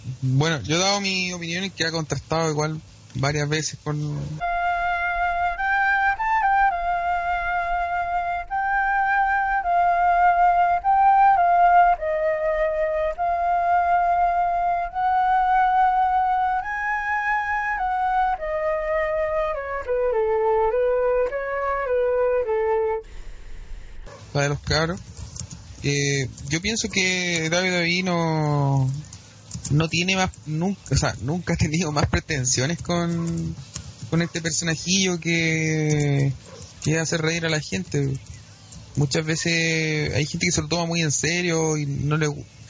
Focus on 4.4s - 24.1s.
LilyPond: \new Staff \with { instrumentName = "flute" } { \time 4/4 \tempo 4 = 103 f''2 g''4 a''8 g''8 | f''2. g''4~ | g''4 f''2 g''4 | f''4 dis''2 f''4~ |
f''2 fis''2~ | fis''4 gis''2 fis''4 | dis''2 cis''8 b'8 a'4 | b'4 cis''4 b'4 a'4 | }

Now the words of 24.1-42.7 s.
la de los cabros. Eh, yo pienso que WWE no, no tiene más, nunca, o sea, nunca ha tenido más pretensiones con, con este personajillo que, que hace reír a la gente. Muchas veces hay gente que se lo toma muy en serio y no le,